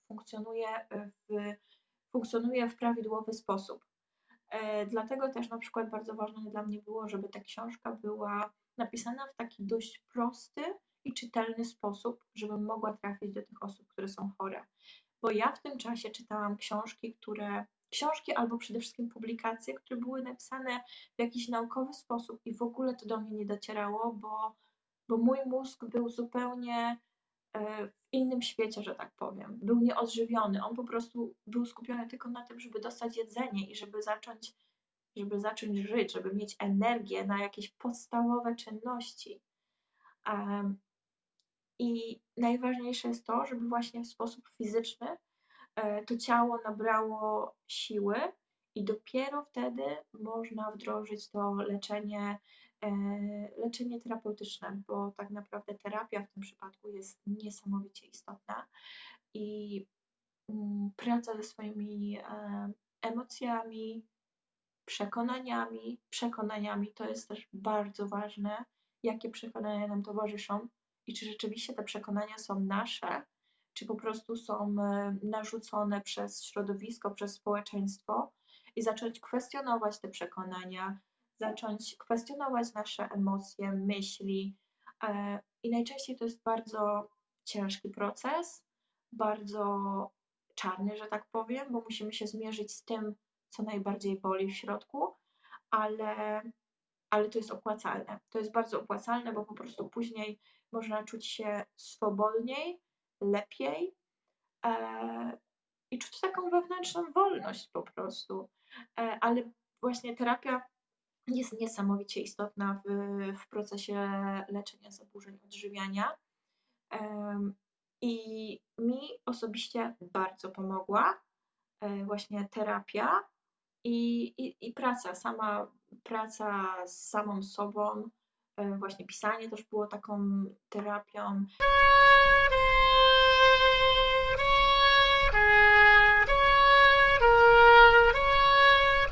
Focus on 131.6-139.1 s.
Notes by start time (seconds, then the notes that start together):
131.60 C#5
132.50 C5
134.37 C#5
135.32 G#4
136.27 C#5
137.20 A#4
138.13 C#5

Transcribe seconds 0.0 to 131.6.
funkcjonuje w funkcjonuje w prawidłowy sposób. E, dlatego też na przykład bardzo ważne dla mnie było, żeby ta książka była napisana w taki dość prosty i czytelny sposób, żebym mogła trafić do tych osób, które są chore. Bo ja w tym czasie czytałam książki, które książki albo przede wszystkim publikacje, które były napisane w jakiś naukowy sposób i w ogóle to do mnie nie docierało, bo, bo mój mózg był zupełnie w innym świecie, że tak powiem. Był nieodżywiony. On po prostu był skupiony tylko na tym, żeby dostać jedzenie i żeby zacząć, żeby zacząć żyć, żeby mieć energię na jakieś podstawowe czynności. I najważniejsze jest to, żeby właśnie w sposób fizyczny e, to ciało nabrało siły i dopiero wtedy można wdrożyć to leczenie E, leczenie terapeutyczne, bo tak naprawdę terapia w tym przypadku jest niesamowicie istotna i mm, praca ze swoimi e, emocjami, przekonaniami. Przekonaniami to jest też bardzo ważne, jakie przekonania nam towarzyszą i czy rzeczywiście te przekonania są nasze, czy po prostu są e, narzucone przez środowisko, przez społeczeństwo i zacząć kwestionować te przekonania, zacząć kwestionować nasze emocje, myśli. E, I najczęściej to jest bardzo ciężki proces, bardzo czarny, że tak powiem, bo musimy się zmierzyć z tym, co najbardziej boli w środku, ale, ale to jest opłacalne. To jest bardzo opłacalne, bo po prostu później można czuć się swobodniej, lepiej e, i czuć taką wewnętrzną wolność po prostu. E, ale właśnie terapia jest niesamowicie istotna w, w procesie leczenia zaburzeń odżywiania. I mi osobiście bardzo pomogła e, właśnie terapia i, i, i praca, sama praca z samą sobą, e, właśnie pisanie też było taką terapią,